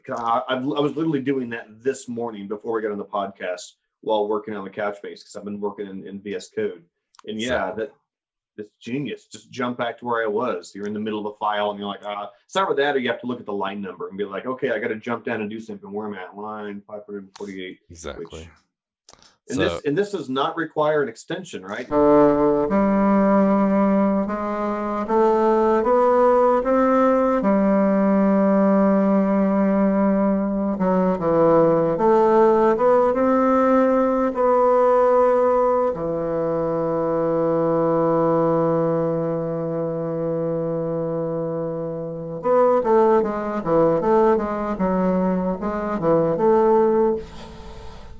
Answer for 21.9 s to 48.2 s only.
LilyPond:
\new Staff \with { instrumentName = "bassoon" } { \time 4/4 \tempo 4 = 76 d4 g2 gis4 | a4 b4 c'4 g4~ | g2.~ g16 fis8 e16~ | e8. a4 b8 c'4. b16~ |
b4.~ b16 e2~ e16~ | e1~ | e2 b8 a8 gis8 e8 | a8 gis8 fis4 gis8 e8 a4 | }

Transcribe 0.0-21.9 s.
'Cause I, I, I was literally doing that this morning before we got on the podcast while working on the Couchbase because I've been working in, in VS Code. And yeah, So- that that's genius. Just jump back to where I was. You're in the middle of a file and you're like, ah, start with that, or you have to look at the line number and be like, okay, I got to jump down and do something. Where am I at? Line 548. exactly. And So- this and this does not require an extension, right?